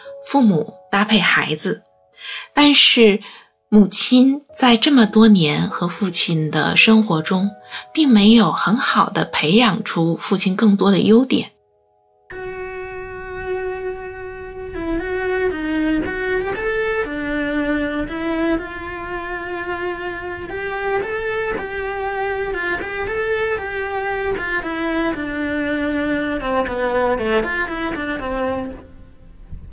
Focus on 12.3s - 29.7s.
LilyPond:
\new Staff \with { instrumentName = "cello" } { \time 4/4 \tempo 4 = 117 fis'1~ | fis'8. e'8 fis'4 dis'4 fis'8. | g'16 a'4 d'2 e'8.~ | e'16 f'2.~ f'8. |
g'4 a'4 g'2 | f'8 g'8 a'4 g'4. f'8 | e'4 d'2~ d'8 c'8 | b4 a8 f'8 e'8 d'8 c'4 | }